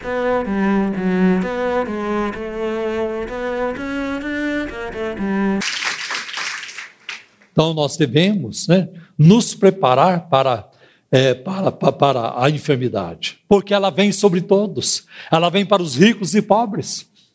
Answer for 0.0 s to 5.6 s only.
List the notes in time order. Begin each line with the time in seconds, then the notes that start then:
0.03 B3
0.45 G3
0.96 F#3
1.42 B3
1.86 G#3
2.34 A3
3.28 B3
3.76 C#4
4.21 D4
4.69 A#3
4.93 A3
5.18 G3